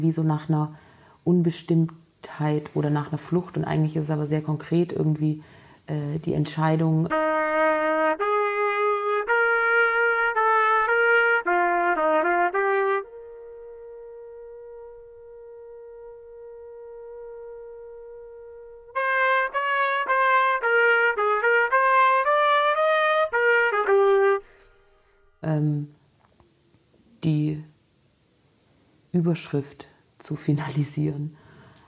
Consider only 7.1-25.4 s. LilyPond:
\new Staff \with { instrumentName = "trumpet" } { \time 4/4 \tempo 4 = 111 dis'2 gis'2 | ais'2 a'4 ais'4 | f'4 dis'8 f'8 g'4 ais'4~ | ais'1~ |
ais'1~ | ais'2 c''4 cis''4 | c''4 ais'4 gis'8 ais'8 c''4 | d''4 dis''4 ais'8. gis'16 g'4 | }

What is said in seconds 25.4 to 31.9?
ähm, die Überschrift zu finalisieren.